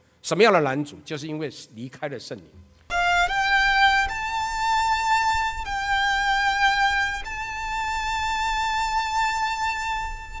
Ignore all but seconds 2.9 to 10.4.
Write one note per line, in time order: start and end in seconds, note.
2.90 3.28 F5
3.28 4.07 G5
4.08 5.65 A5
5.65 7.22 G5
7.25 10.40 A5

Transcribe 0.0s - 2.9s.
什么样的拦阻，就是因为离开了圣灵，